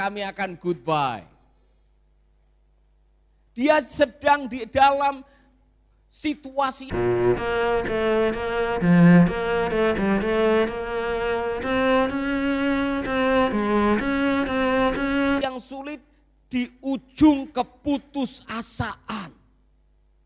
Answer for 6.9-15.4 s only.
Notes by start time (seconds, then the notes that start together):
6.92 A#2
7.37 A#3
7.88 A3
8.33 A#3
8.81 F3
9.27 A#3
9.71 A3
9.98 G3
10.21 A3
10.67 A#3
11.62 C4
12.09 C#4
13.05 C4
13.51 G#3
13.99 C#4
14.46 C4
14.95 C#4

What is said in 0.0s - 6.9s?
kami akan goodbye. Dia sedang di dalam situasi